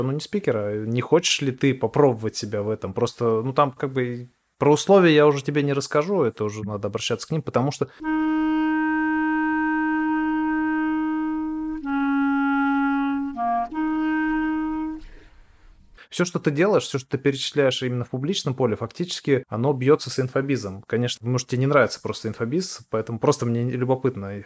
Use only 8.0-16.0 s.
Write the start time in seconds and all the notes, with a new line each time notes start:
8.00 D#4
11.81 C#4
13.34 A#3
13.71 D#4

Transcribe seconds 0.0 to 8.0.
ну не спикера, не хочешь ли ты попробовать себя в этом? Просто, ну там как бы про условия я уже тебе не расскажу, это уже надо обращаться к ним, потому что